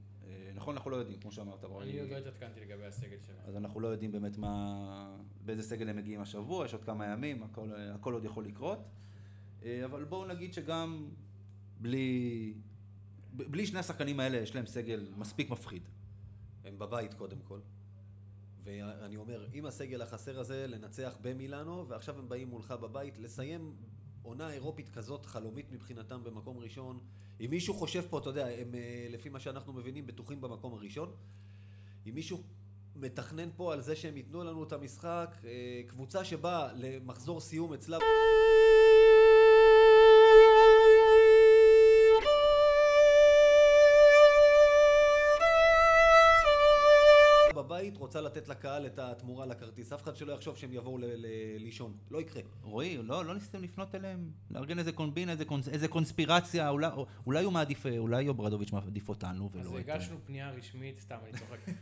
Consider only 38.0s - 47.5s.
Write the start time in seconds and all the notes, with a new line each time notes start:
38.00 A4
42.24 D5
45.39 E5
46.44 D5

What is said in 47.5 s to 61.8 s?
בבית, רוצה לתת לקהל את התמורה לכרטיס. אף אחד שלא יחשוב שהם יבואו לישון. לא יקרה. רועי, לא, לא ניסיתם לפנות אליהם? לארגן איזה קומבינה, איזה, קונס, איזה קונספירציה, אולי, אולי הוא מעדיף, אולי אוברדוביץ' מעדיף אותנו ולא אז את... הגשנו פנייה רשמית, סתם, אני צוחק.